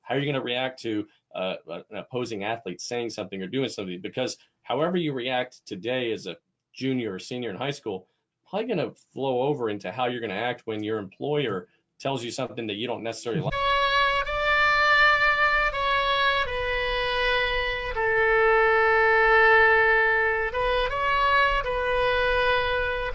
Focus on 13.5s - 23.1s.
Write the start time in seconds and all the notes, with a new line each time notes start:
13.51 C#5
14.25 D5
15.72 C#5
16.46 B4
17.95 A4
20.52 B4
20.89 C#5
21.63 B4